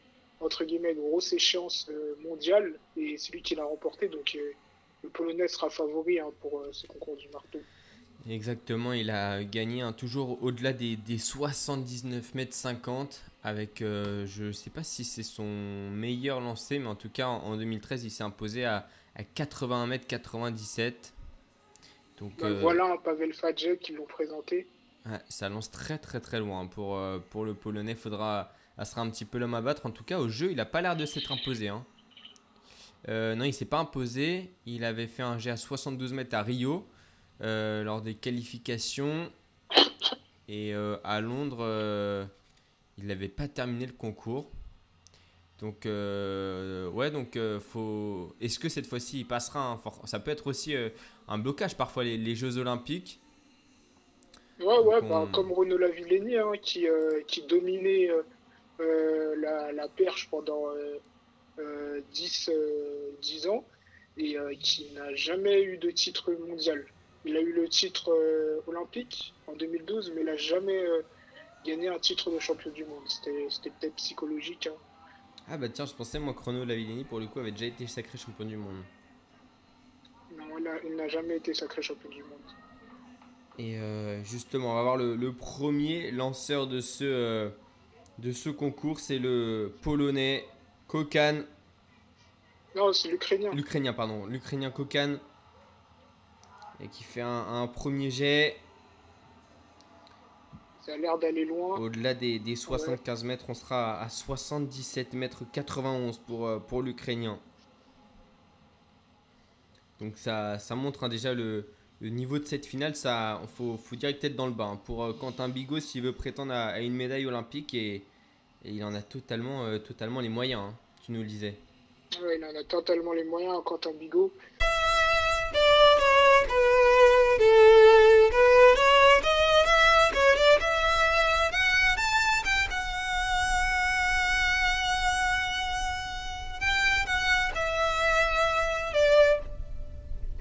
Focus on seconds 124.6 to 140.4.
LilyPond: \new Staff \with { instrumentName = "violin" } { \time 4/4 \tempo 4 = 130 e''2 d''4 cis''4 | b'2 a'2 | b'4 cis''4 dis''4 e''4 | cis''8 d''8 e''2 fis''4 |
a''4 g''8 fis''2~ fis''8~ | fis''1~ | fis''2 g''4 fis''4 | e''2. d''4 | }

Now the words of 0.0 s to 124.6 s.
entre guillemets, grosse échéance mondiale, et c'est lui qui l'a remporté, donc le Polonais sera favori hein, pour euh, ce concours du marteau. Exactement, il a gagné hein, toujours au-delà des, des 79 mètres 50 avec, euh, je sais pas si c'est son meilleur lancé, mais en tout cas en, en 2013 il s'est imposé à, à 81 mètres 97. Donc Bah, euh, Voilà un Pavel Fadjek qui l'ont présenté. ouais, ça lance très très très loin pour, euh, pour le Polonais. Faudra, ça sera un petit peu l'homme à battre. En tout cas au jeu il a pas l'air de s'être imposé. hein. Euh, non, il s'est pas imposé. Il avait fait un jet à 72 mètres à Rio euh, lors des qualifications. Et euh, à Londres, il n'avait pas terminé le concours. Donc, ouais, donc, faut. Est-ce que cette fois-ci il passera hein, For- Ça peut être aussi un blocage parfois, les, les Jeux Olympiques. Ouais, ouais, bah, comme Renaud Lavillenie, hein, qui, qui dominait la, la perche pendant 10, euh, 10 ans et euh, qui n'a jamais eu de titre mondial. Il a eu le titre euh, olympique en 2012, mais il n'a jamais euh, gagné un titre de champion du monde. C'était peut-être psychologique. hein. Ah bah tiens, je pensais moi Chrono Lavillenie pour le coup avait déjà été sacré champion du monde. Non, il n'a jamais été sacré champion du monde. Et euh, justement, on va voir le, le premier lanceur de ce, euh, de ce concours, c'est le polonais Kokan, Non, c'est l'Ukrainien. l'Ukrainien pardon, l'Ukrainien Kokan, et qui fait un, un premier jet Ça a l'air d'aller loin. au-delà des, des 75 mètres, on sera à 77 mètres 91 pour, euh, pour l'Ukrainien. Donc ça, ça montre hein, déjà le, le niveau de cette finale, ça faut, faut dans le bas. hein. Pour euh, Quentin Bigot, s'il veut prétendre à, à une médaille olympique, et, et il en a totalement, euh, totalement les moyens, hein, tu nous le disais. Il en a totalement les moyens, Quentin Bigot.